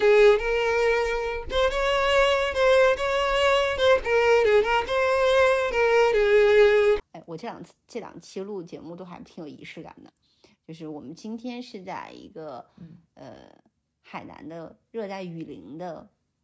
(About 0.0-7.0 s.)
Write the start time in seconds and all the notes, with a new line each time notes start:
0.00 G#4
0.38 A#4
1.50 C5
1.70 C#5
2.54 C5
2.96 C#5
3.77 C5
4.04 A#4
4.45 G#4
4.63 A#4
4.87 C5
5.71 A#4
6.13 G#4